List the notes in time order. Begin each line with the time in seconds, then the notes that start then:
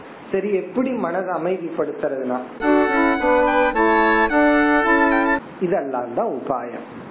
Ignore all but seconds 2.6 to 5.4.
2.60 D4 F#4 A4 F#5
2.88 C#4 E4
3.18 B3 D4 B4
3.46 G5
3.72 A3 E4 C#5 A5
4.29 D4 A4 F#5
4.81 C#4 E4 A5
5.11 G5
5.25 A5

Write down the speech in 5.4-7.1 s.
இதெல்லாம் தான் உபாயம்.